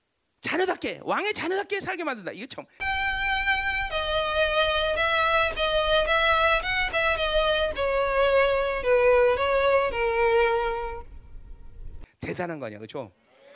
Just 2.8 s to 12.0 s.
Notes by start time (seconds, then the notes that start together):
2.80 G5
3.90 D#5
4.96 E5
5.56 D#5
6.07 E5
6.62 F#5
6.92 E5
7.16 D#5
7.75 C#5
8.83 B4
9.37 C#5
9.91 A#4